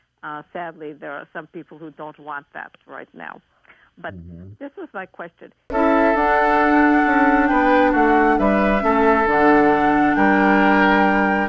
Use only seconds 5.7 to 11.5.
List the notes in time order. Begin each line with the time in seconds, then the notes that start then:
5.70 C#4 E4 A4 E5
6.14 D4 F#5
7.06 C#4
7.47 B3 B4 G5
7.91 A3 F#4 F#5
8.38 G3 B4 E5
8.79 A3 C#4 A4
9.26 D3 D4 F#5
10.15 G3 A#4 G5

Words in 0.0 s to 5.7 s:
uh, sadly, there are some people who don't want that right now. But mm-hmm. this is my question: